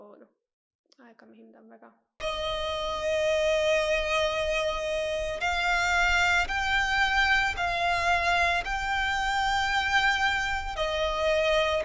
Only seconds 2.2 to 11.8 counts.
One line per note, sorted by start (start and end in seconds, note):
2.20 5.40 D#5
5.40 6.47 F5
6.48 7.55 G5
7.56 8.63 F5
8.64 10.76 G5
10.76 11.83 D#5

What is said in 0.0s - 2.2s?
noh, aega ma hindan väga.